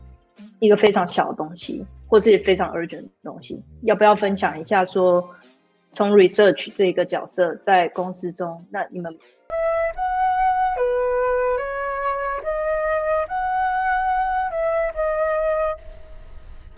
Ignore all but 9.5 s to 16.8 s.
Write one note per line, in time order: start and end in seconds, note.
9.50 9.92 E5
9.95 10.76 F#5
10.76 11.57 B4
11.57 12.41 C#5
12.43 13.26 D#5
13.27 14.50 F#5
14.50 14.92 E5
14.94 15.77 D#5